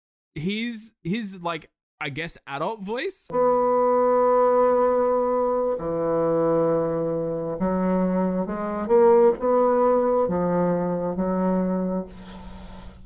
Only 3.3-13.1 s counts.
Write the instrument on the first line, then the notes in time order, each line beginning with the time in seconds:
bassoon
3.30 B3
5.78 E3
7.59 F#3
8.46 G#3
8.87 A#3
9.39 B3
10.27 F3
11.15 F#3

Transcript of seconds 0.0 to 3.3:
His his like I guess adult voice.